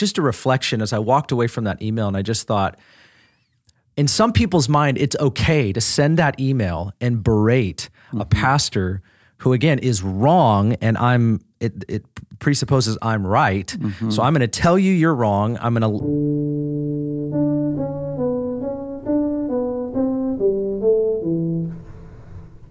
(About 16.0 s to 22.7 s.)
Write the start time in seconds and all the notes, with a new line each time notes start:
16.00 D3
17.31 D4
17.76 C#4
18.17 B3
18.60 C#4
19.05 D4
19.49 B3
19.94 C4
20.38 G3
20.80 A3
21.22 E3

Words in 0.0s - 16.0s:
just a reflection as I walked away from that email and I just thought, in some people's mind, it's okay to send that email and berate a mm-hmm. pastor who, again, is wrong, and I'm it, it presupposes I'm right. Mm-hmm. So I'm going to tell you you're wrong. I'm going